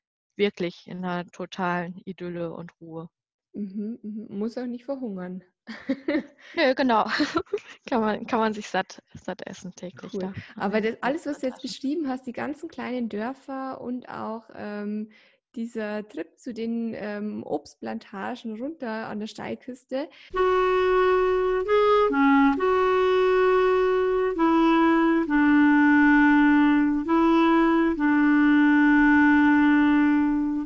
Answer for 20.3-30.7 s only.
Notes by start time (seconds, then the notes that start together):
20.33 F#4
21.65 G#4
22.10 C#4
22.56 F#4
24.35 E4
25.26 D4
27.05 E4
27.96 D4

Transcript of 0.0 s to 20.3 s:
wirklich in einer totalen Idylle und Ruhe. Mhm, mhm. Muss auch nicht verhungern. Nö, genau. kann, man, kann man sich satt, satt essen täglich. Cool. Aber das, alles, was du jetzt beschrieben hast, die ganzen kleinen Dörfer und auch ähm, dieser Trip zu den ähm, Obstplantagen runter an der Steilküste,